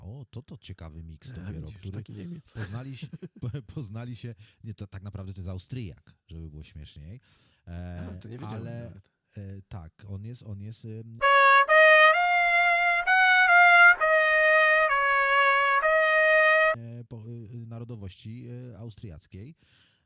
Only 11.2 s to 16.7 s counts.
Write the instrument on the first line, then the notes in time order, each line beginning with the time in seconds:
trumpet
11.21 C#5
11.67 D#5
12.13 F5
13.06 F#5
13.48 F5
13.99 D#5
14.88 C#5
15.82 D#5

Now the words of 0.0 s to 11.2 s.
O, to to ciekawy miks dopiero, widzisz, który taki Niemiec. Poznali się, poznali się, nie, to tak naprawdę to jest Austriak, żeby było śmieszniej. E, a, to nie ale tak, on jest, on jest